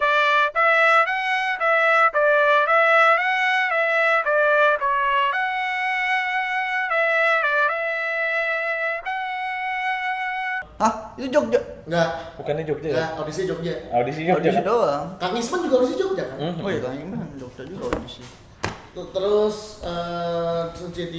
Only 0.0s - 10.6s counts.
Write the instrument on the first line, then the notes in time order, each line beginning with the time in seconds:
trumpet
0.00 D5
0.54 E5
1.06 F#5
1.59 E5
2.13 D5
2.66 E5
3.17 F#5
3.70 E5
4.24 D5
4.80 C#5
5.32 F#5
6.90 E5
7.42 D5
7.68 E5
9.05 F#5